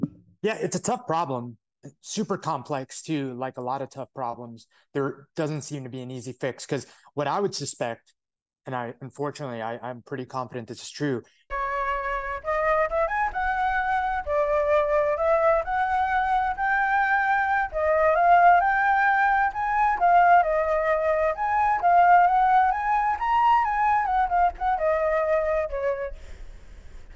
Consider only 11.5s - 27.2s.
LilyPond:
\new Staff \with { instrumentName = "flute" } { \time 4/4 \tempo 4 = 131 cis''2 dis''4 e''8 gis''8 | fis''2 d''2 | e''4 fis''2 g''4~ | g''4. dis''4 f''4 g''8~ |
g''4. gis''4 f''4 dis''8~ | dis''4. gis''4 f''4 fis''8~ | fis''8 gis''4 ais''4 gis''4 fis''8 | f''8 fis''8 dis''2 cis''4 | }